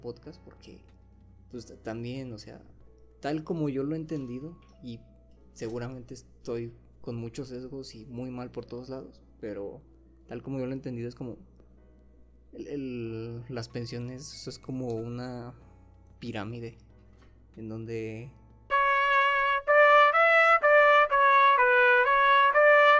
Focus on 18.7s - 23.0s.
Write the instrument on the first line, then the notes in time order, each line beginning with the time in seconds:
trumpet
18.70 C#5
19.67 D5
20.13 E5
20.62 D5
21.10 C#5
21.57 B4
22.04 C#5
22.53 D5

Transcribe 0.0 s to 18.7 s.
podcast porque pues también, o sea, tal como yo lo he entendido y seguramente estoy con muchos sesgos y muy mal por todos lados, pero tal como yo lo he entendido es como las pensiones es como una pirámide en donde